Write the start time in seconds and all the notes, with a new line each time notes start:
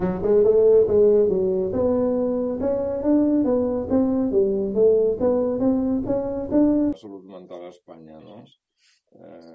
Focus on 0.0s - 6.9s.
0.00 F#3
0.22 G#3
0.43 A3
0.87 G#3
1.29 F#3
1.73 B3
2.60 C#4
3.02 D4
3.44 B3
3.89 C4
4.31 G3
4.74 A3
5.20 B3
5.59 C4
6.05 C#4
6.51 D4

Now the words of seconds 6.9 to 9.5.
la salut mental a Espanya. No? Eh...